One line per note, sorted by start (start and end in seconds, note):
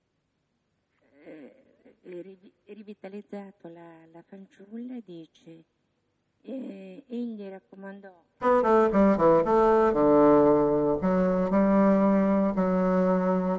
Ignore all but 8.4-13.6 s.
8.41 8.63 B3
8.63 8.88 A3
8.92 9.17 G3
9.17 9.43 E3
9.44 9.93 A3
9.93 10.96 D3
11.01 11.50 F#3
11.50 12.53 G3
12.55 13.58 F#3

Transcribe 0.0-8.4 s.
eh, rivitalizzato la, la fanciulla, dice eh, egli raccomandò